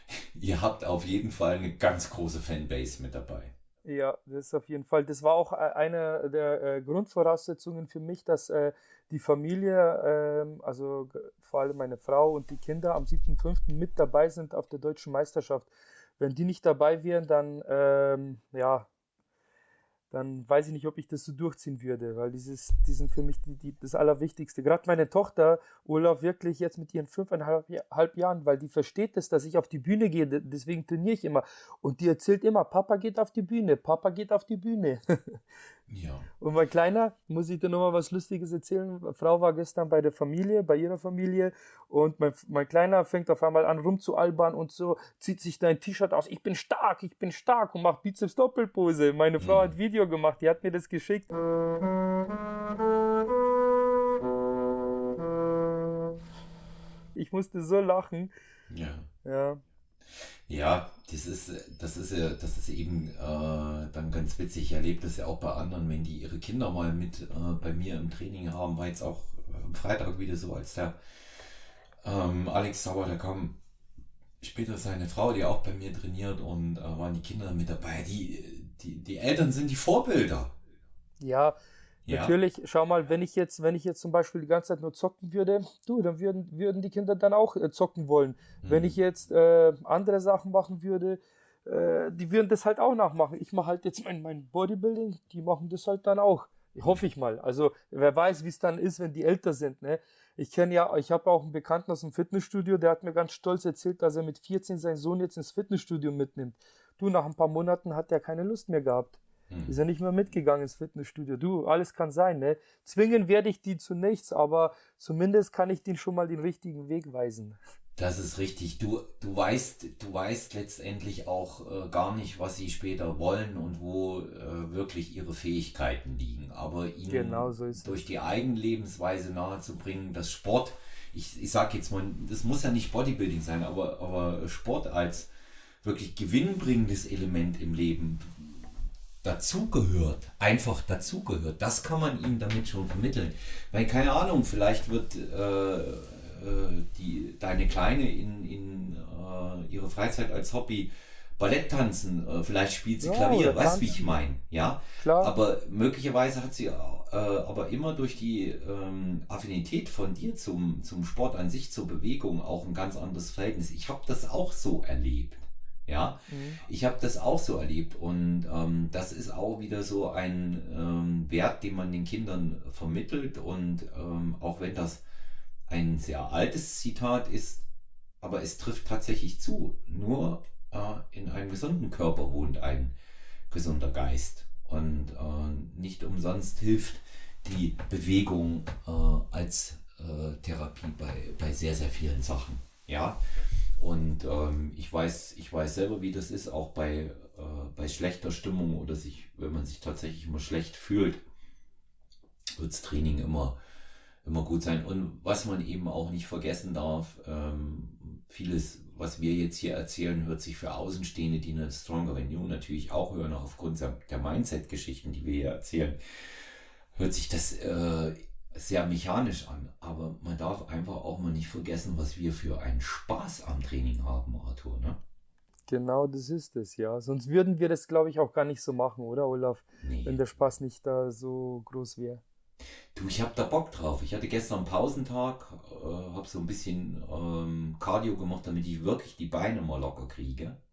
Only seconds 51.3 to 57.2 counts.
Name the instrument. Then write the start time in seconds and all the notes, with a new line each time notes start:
bassoon
51.30 E3
51.80 F#3
52.27 G#3
52.76 A3
53.25 B3
54.19 B2
55.16 E3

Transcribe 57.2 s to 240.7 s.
Ich musste so lachen. Ja. Ja. Ja, das ist, das ist ja, das ist eben äh, dann ganz witzig. Ich erlebe das ja auch bei anderen, wenn die ihre Kinder mal mit äh, bei mir im Training haben, war jetzt auch am Freitag wieder so, als der ähm, Alex Sauer, da kam später seine Frau, die auch bei mir trainiert und äh, waren die Kinder mit dabei. Die, die, die Eltern sind die Vorbilder. Ja, ja, natürlich, schau mal, wenn ich jetzt, wenn ich jetzt zum Beispiel die ganze Zeit nur zocken würde, du, dann würden, würden die Kinder dann auch äh, zocken wollen. Mhm. Wenn ich jetzt äh, andere Sachen machen würde, äh, die würden das halt auch nachmachen. Ich mache halt jetzt mein, mein Bodybuilding, die machen das halt dann auch. Hoffe ich mal. Also wer weiß, wie es dann ist, wenn die älter sind. Ne? Ich kenne ja, ich habe auch einen Bekannten aus dem Fitnessstudio, der hat mir ganz stolz erzählt, dass er mit 14 seinen Sohn jetzt ins Fitnessstudio mitnimmt. Du, nach ein paar Monaten hat er keine Lust mehr gehabt. Hm. Ist er nicht mehr mitgegangen ins Fitnessstudio. Du, alles kann sein, ne? Zwingen werde ich die zu nichts, aber zumindest kann ich den schon mal den richtigen Weg weisen. Das ist richtig. Du, du weißt, du weißt letztendlich auch äh, gar nicht, was sie später wollen und wo äh, wirklich ihre Fähigkeiten liegen. Aber ihnen genau so durch die Eigenlebensweise nahezubringen, dass Sport, ich, ich sag jetzt mal, das muss ja nicht Bodybuilding sein, aber, aber Sport als wirklich gewinnbringendes Element im Leben dazugehört, einfach dazugehört. Das kann man ihm damit schon vermitteln. Weil keine Ahnung, vielleicht wird äh, äh, die, deine Kleine in, in äh, ihre Freizeit als Hobby Ballett tanzen, äh, vielleicht spielt sie ja, Klavier, weißt wie ich meine, ja? Klar. Aber möglicherweise hat sie äh, aber immer durch die ähm, Affinität von dir zum, zum Sport an sich, zur Bewegung auch ein ganz anderes Verhältnis. Ich habe das auch so erlebt. Ja, mhm. ich habe das auch so erlebt und ähm, das ist auch wieder so ein ähm, Wert, den man den Kindern vermittelt und ähm, auch wenn das ein sehr altes Zitat ist, aber es trifft tatsächlich zu. Nur äh, in einem gesunden Körper wohnt ein gesunder Geist. Und äh, nicht umsonst hilft die Bewegung äh, als äh, Therapie bei, bei sehr, sehr vielen Sachen. Ja. Und ähm, ich weiß, ich weiß selber, wie das ist, auch bei, äh, bei schlechter Stimmung oder sich, wenn man sich tatsächlich immer schlecht fühlt, wirds Training immer immer gut sein. Und was man eben auch nicht vergessen darf, ähm, vieles, was wir jetzt hier erzählen, hört sich für Außenstehende, die eine Stronger Than You natürlich auch hören, auch aufgrund der Mindset-Geschichten, die wir hier erzählen, hört sich das äh, sehr mechanisch an. Aber man darf einfach auch mal nicht vergessen, was wir für einen Spaß am Training haben, Arthur. Ne? Genau, das ist es, ja. Sonst würden wir das, glaube ich, auch gar nicht so machen, oder, Olaf? Nee. Wenn der Spaß nicht da so groß wäre. Du, ich habe da Bock drauf. Ich hatte gestern einen Pausentag, äh, habe so ein bisschen ähm, Cardio gemacht, damit ich wirklich die Beine mal locker kriege.